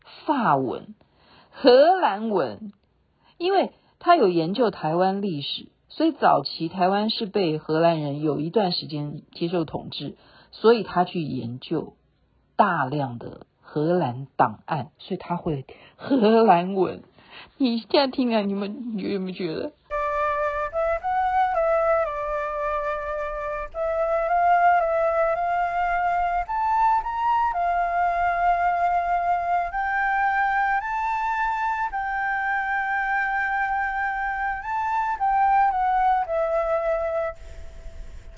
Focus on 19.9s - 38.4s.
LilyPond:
\new Staff \with { instrumentName = "flute" } { \time 4/4 \tempo 4 = 110 d''4. e''8 fis''4 e''4 | d''2. e''4 | f''4 e''4 f''2 | a''4 ais''4 f''2~ |
f''2 g''2 | a''2 g''2~ | g''2. a''4 | g''4 fis''4 e''2 | }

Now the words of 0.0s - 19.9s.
法文、荷兰文，因为他有研究台湾历史，所以早期台湾是被荷兰人有一段时间接受统治，所以他去研究大量的荷兰档案，所以他会荷兰文。你现在听啊，你们有没有觉得